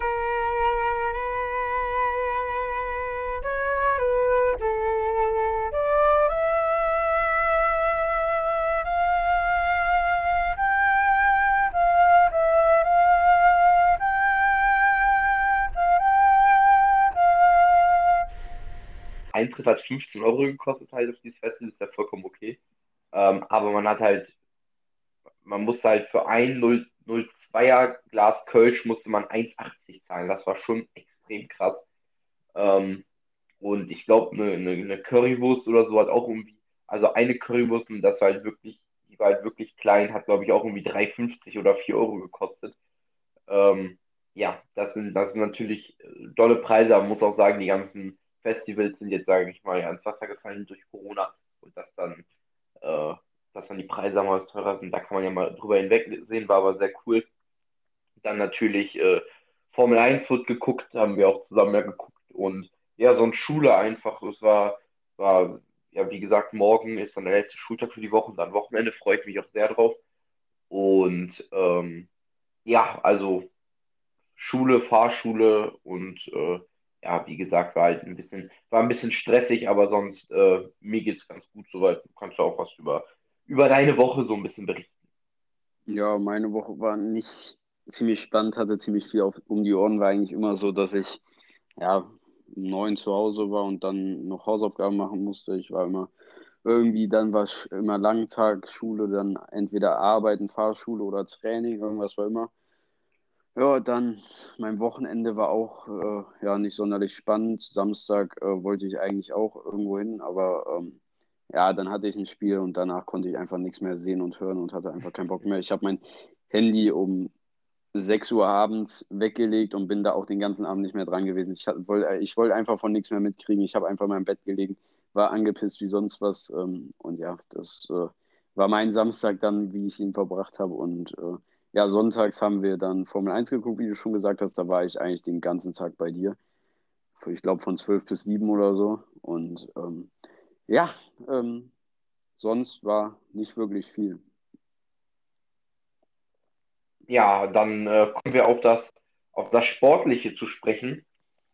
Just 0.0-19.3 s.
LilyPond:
\new Staff \with { instrumentName = "flute" } { \time 4/4 \tempo 4 = 105 ais'2 b'2~ | b'2 cis''4 b'4 | a'2 d''4 e''4~ | e''2.~ e''8 f''8~ |
f''2~ f''8 g''4.~ | g''8 f''4 e''4 f''4.~ | f''8 g''2. f''8 | g''2 f''2 | }